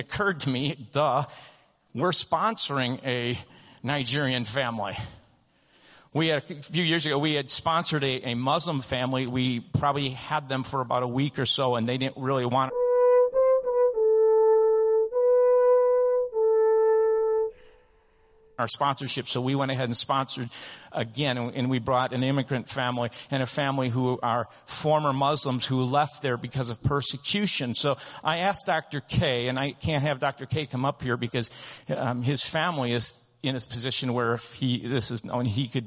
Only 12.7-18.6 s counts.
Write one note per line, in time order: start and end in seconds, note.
12.70 13.31 B4
13.33 13.63 C5
13.63 13.93 B4
13.93 15.11 A4
15.11 16.32 B4
16.32 17.53 A4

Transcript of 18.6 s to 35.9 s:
our sponsorship. So we went ahead and sponsored again and we brought an immigrant family and a family who are former Muslims who left there because of persecution. So I asked Dr. K and I can't have Dr. K come up here because um, his family is in a position where if he, this is known, he could